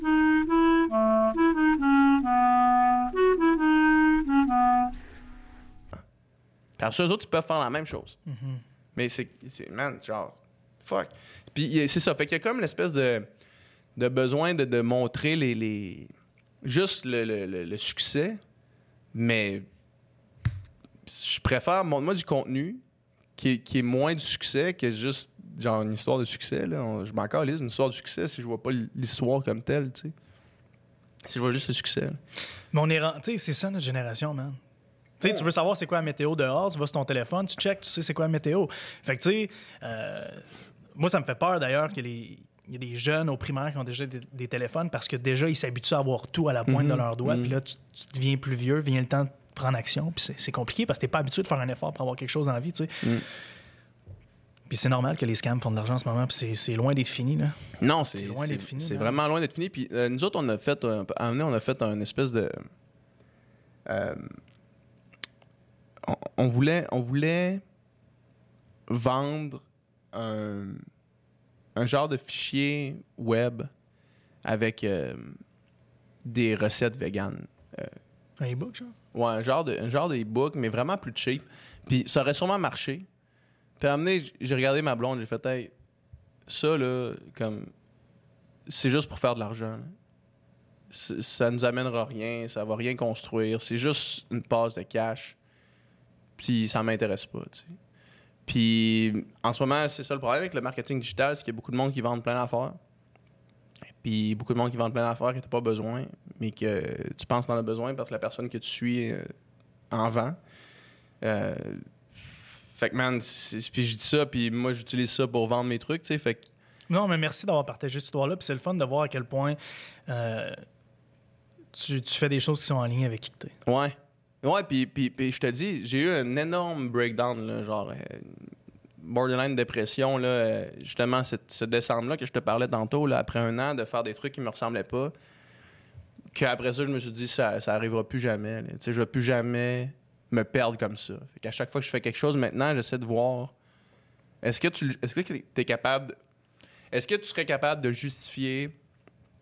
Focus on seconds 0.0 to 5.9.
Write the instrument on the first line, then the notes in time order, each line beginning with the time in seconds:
clarinet
0.00 D#4
0.46 E4
0.88 A3
1.34 E4
1.53 D#4
1.77 C#4
2.21 B3
3.13 F#4
3.37 E4
3.56 D#4
4.23 C#4
4.45 B3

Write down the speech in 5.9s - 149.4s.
Puis après ça, eux autres, ils peuvent faire la même chose. Mais c'est, man, genre, fuck. Puis c'est ça, fait qu'il y a comme l'espèce de, de besoin de, de montrer les, les juste le, le- le- le succès, mais je préfère, montre-moi du contenu qui est, qui est moins du succès que juste, genre, une histoire de succès, là. On- je m'en calisse une histoire de succès si je vois pas l'histoire comme telle, tu sais. Si je vois juste le succès. là. Mais on est. ren- Tu sais, c'est ça notre génération, man. Tu sais, tu veux savoir c'est quoi la météo dehors, tu vas sur ton téléphone, tu check, tu sais c'est quoi la météo. Fait que, tu sais, euh, moi, ça me fait peur d'ailleurs que les. Il y a des jeunes au primaire qui ont déjà des, des téléphones parce que déjà, ils s'habituent à avoir tout à la pointe Mhm. de leurs doigts. Mhm. Puis là, tu, tu deviens plus vieux, vient le temps de prendre action. Puis c'est- c'est compliqué parce que t'es pas habitué de faire un effort pour avoir quelque chose dans la vie, tu sais. Puis c'est normal que les scams font de l'argent en ce moment, puis c'est- loin d'être fini, là. Non, c'est C'est loin d'être fini, C'est vraiment loin d'être fini. Puis euh, nous autres, on a fait, un, à un moment donné, on a fait un espèce de. euh, on, on voulait, on voulait vendre un, un genre de fichier web avec euh, des recettes véganes. Un e-book, genre? Ouais, un genre de, un genre de e-book, mais vraiment plus cheap. Puis ça aurait sûrement marché. Puis j- j'ai regardé ma blonde, j'ai fait, hey, ça, là, comme, c'est juste pour faire de l'argent. Ça nous amènera rien, ça va rien construire. C'est juste une passe de cash. Puis ça m'intéresse pas, tu sais. Puis en ce moment, c'est ça le problème avec le marketing digital, c'est qu'il y a beaucoup de monde qui vendent plein d'affaires. Puis beaucoup de monde qui vendent plein d'affaires que tu pas besoin, mais que tu penses en as besoin parce que la personne que tu suis euh, en vend. Euh, fait que, man, puis je dis ça, puis moi, j'utilise ça pour vendre mes trucs, tu sais. Fait que, Non, mais merci d'avoir partagé cette histoire-là. Puis c'est le fun de voir à quel point euh, tu, tu fais des choses qui sont en ligne avec qui que t'es. ouais. Ouais, puis, puis, puis je te dis, j'ai eu un énorme breakdown, là, genre, euh, borderline dépression, là, euh, justement, cette- ce décembre-là que je te parlais tantôt, là, après un an de faire des trucs qui me ressemblaient pas. Qu'après ça, je me suis dit, ça, ça arrivera plus jamais. Tu sais, je vais plus jamais me perdre comme ça. Fait chaque fois que je fais quelque chose, maintenant, j'essaie de voir est-ce que tu est-ce que es capable est-ce que tu serais capable de justifier